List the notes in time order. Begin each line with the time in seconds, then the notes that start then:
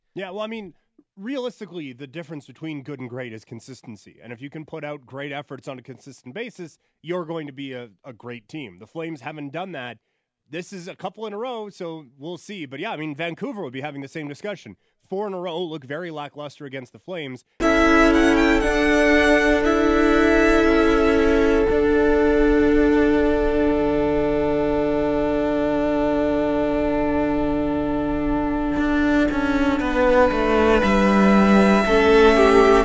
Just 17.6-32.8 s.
17.60 C#4 E4 A4 E5
18.13 F#5
18.35 G5
18.60 D4 F#5
19.64 E4 E5
20.64 C#4
21.67 D4 F#5
23.71 D3
28.76 D4
29.31 C#4
29.79 B3 B4
30.31 A3
30.82 G3 E5
31.85 A3 C#4 A4
32.36 G4